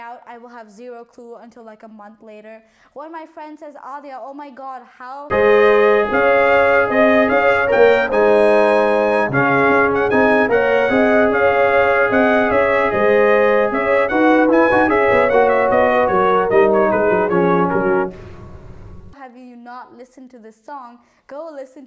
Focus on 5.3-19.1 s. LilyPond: <<
  \new Staff \with { instrumentName = "trumpet" } { \time 4/4 \tempo 4 = 150 dis''2 f''2 | dis''4 f''4 g''4 gis''4~ | gis''2 f''4. fis''8 | gis''4 fis''2 f''4~ |
f''4 fis''4 e''4 dis''4~ | dis''4 e''4 fis''4 gis''4 | e''4 fis''8 e''8 dis''4 cis''4 | dis''8 cis''8 b'4 cis''4 ais'4 | }
  \new Staff \with { instrumentName = "horn" } { \time 4/4 c''2 cis''2 | dis''4 cis''2 c''4~ | c''2 gis'2~ | gis'4 cis''4 dis''4 cis''4~ |
cis''4 dis''4 cis''4 c''4~ | c''4 cis''4 b'2 | cis''2~ cis''8 b'8 ais'4~ | ais'4 gis'2 fis'4 | }
  \new Staff \with { instrumentName = "trombone" } { \time 4/4 gis'1~ | gis'2 ais'4 dis'4~ | dis'2 cis'2 | dis'4 ais'4 gis'2~ |
gis'1~ | gis'2 fis'4 e'8 fis'8 | gis'4 fis'2. | dis'2 cis'2 | }
  \new Staff \with { instrumentName = "tuba" } { \time 4/4 gis2 cis'2 | c'4 cis'4 ais4 gis4~ | gis2 cis4 cis'4 | c'4 ais4 c'4 cis'4~ |
cis'4 c'4 cis'4 gis4~ | gis4 cis'4 dis'4 e'8 dis'8 | cis'8 b8 ais4 b4 fis4 | g4 gis8 fis8 f4 fis4 | }
>>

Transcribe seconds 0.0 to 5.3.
out, I will have zero clue until like a month later. When my friend says, Adya, oh my god, how